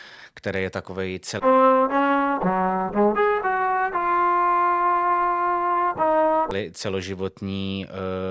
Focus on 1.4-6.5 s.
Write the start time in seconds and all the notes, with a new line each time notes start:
1.42 C4
1.89 C#4
2.42 F#3
2.93 G#3
3.15 G#4
3.43 F#4
3.92 F4
5.97 D#4